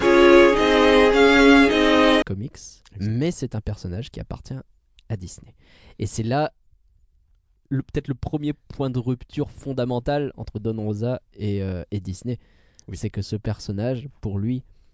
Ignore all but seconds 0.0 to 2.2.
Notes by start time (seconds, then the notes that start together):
0.00 C#4 F4 G#4 C#5
0.52 D#4 D#5
0.59 C4
1.11 C#4 F5
1.67 C4 D#4 D#5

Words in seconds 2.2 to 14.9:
Comics, mais c'est un personnage qui appartient à Disney. Et c'est là peut-être le premier point de rupture fondamental entre Don Rosa et, euh, et Disney. Oui. C'est que ce personnage, pour lui,